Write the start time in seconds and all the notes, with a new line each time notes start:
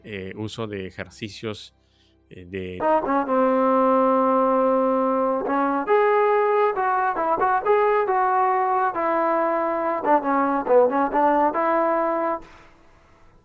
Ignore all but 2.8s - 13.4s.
2.80 D#4
3.05 C#4
3.26 C4
5.46 C#4
5.86 G#4
6.75 F#4
7.16 E4
7.40 F#4
7.65 G#4
8.07 F#4
8.94 E4
10.04 D4
10.22 C#4
10.67 B3
10.89 C#4
11.12 D4
11.53 E4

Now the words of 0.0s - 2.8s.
eh, uso de ejercicios de